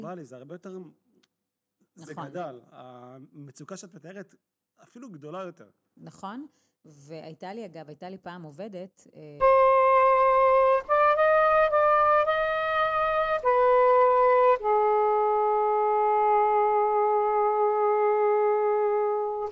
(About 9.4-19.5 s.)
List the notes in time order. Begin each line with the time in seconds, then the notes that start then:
9.40 C5
10.87 D5
11.15 D#5
11.70 D5
12.25 D#5
13.43 B4
14.59 G#4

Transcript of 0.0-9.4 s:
אבל עכשיו זה הרבה יותר גלובלי, זה הרבה יותר זה נכון. גדל. המצוקה שאת מתארת אפילו גדולה יותר. נכון, והייתה לי, אגב, הייתה לי פעם עובדת, אה,